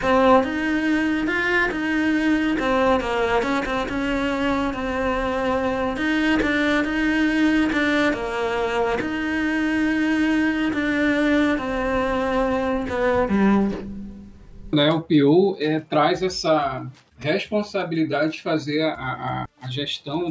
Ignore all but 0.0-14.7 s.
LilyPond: \new Staff \with { instrumentName = "cello" } { \time 4/4 \tempo 4 = 140 c'4 dis'2 f'4 | dis'2 c'4 ais4 | cis'8 c'8 cis'2 c'4~ | c'2 dis'4 d'4 |
dis'2 d'4 ais4~ | ais4 dis'2.~ | dis'4 d'2 c'4~ | c'2 b4 g4 | }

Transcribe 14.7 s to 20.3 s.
né, o PO é, traz essa responsabilidade de fazer a, a, a gestão